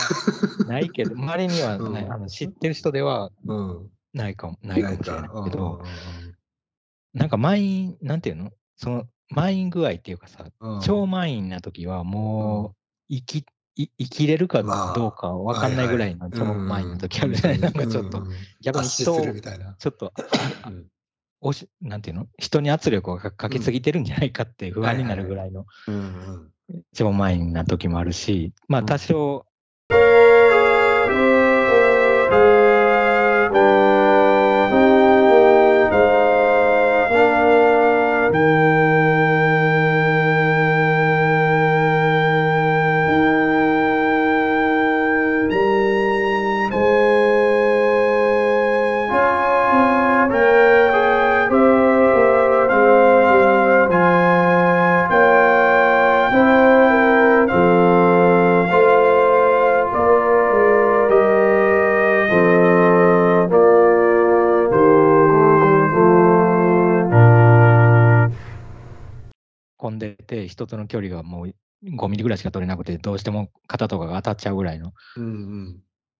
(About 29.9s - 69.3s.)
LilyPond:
<<
  \new Staff \with { instrumentName = "trumpet" } { \time 4/4 \tempo 4 = 50 f''4 e''4 f''4 g''4~ | g''4 f''2 g''4~ | g''1~ | g''4 ais''4 gis''2~ |
gis''4 g''4 e''4 f''4 | gis''4 g''2 f''4~ | f''4 d''4 dis''2 | d''4 c''2 ais'4 | }
  \new Staff \with { instrumentName = "horn" } { \time 4/4 cis''4 c''2 b'4 | g'4 c''4 ais'2~ | ais'1~ | ais'2 c''2 |
cis''2 c''2~ | c''4 cis''4 c''8 ais'8 a'4 | c''4 ais'2 a'4 | f'4 g'4 f'2 | }
  \new Staff \with { instrumentName = "trombone" } { \time 4/4 ais'8 gis'8 g'4 gis'4 d'4 | dis'2 d'4 dis'4~ | dis'1~ | dis'1 |
f'4 ais'8 gis'8 g'4 c'4 | f'2 e'4 c'4 | f'2 g'4 c'4 | ais4. a16 g16 a4 d'4 | }
  \new Staff \with { instrumentName = "tuba" } { \time 4/4 ais4 c'8 ais8 gis4 g4 | c'8 ais8 gis4 ais4 dis4~ | dis2. dis'4~ | dis'4 g4 gis2 |
cis'8 c'8 ais4 c'8 ais8 gis8 g8 | f4 ais4 c'4 f4 | a4 ais8 gis8 g4 f4 | ais4 dis4 f4 ais,4 | }
>>